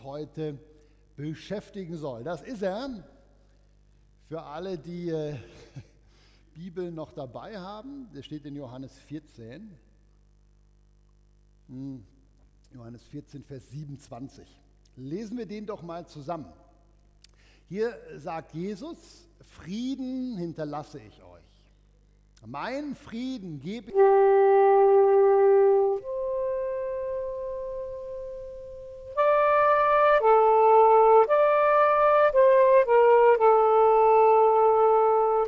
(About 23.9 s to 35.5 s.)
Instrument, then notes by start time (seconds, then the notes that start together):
saxophone
23.90 G4
25.99 C5
29.15 D5
30.20 A4
31.26 D5
32.32 C5
32.84 A#4
33.37 A4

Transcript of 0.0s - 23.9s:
heute beschäftigen soll. Das ist er. Für alle, die äh, Bibel noch dabei haben, der steht in Johannes 14. Hm, Johannes 14, Vers 27. Lesen wir den doch mal zusammen. Hier sagt Jesus, Frieden hinterlasse ich euch. Mein Frieden gebe